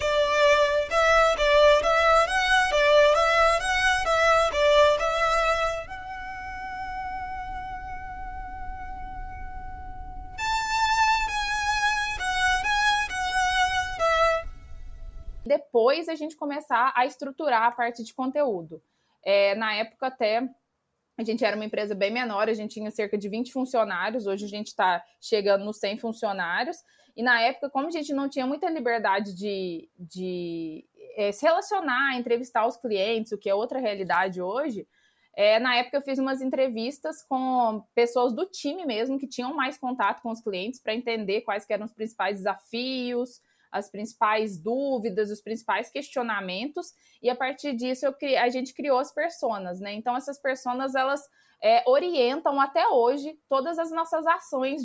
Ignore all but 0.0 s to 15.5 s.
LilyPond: \new Staff \with { instrumentName = "violin" } { \time 4/4 \tempo 4 = 133 d''2 e''4 d''4 | e''4 fis''4 d''4 e''4 | fis''4 e''4 d''4 e''4~ | e''4 fis''2.~ |
fis''1~ | fis''2. a''4~ | a''4 gis''2 fis''4 | gis''4 fis''2 e''4 | }